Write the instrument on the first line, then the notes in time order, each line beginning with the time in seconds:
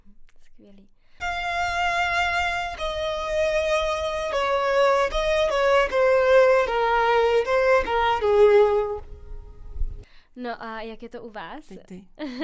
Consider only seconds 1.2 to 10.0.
violin
1.20 F5
2.78 D#5
4.32 C#5
5.11 D#5
5.49 C#5
5.90 C5
6.66 A#4
7.45 C5
7.85 A#4
8.21 G#4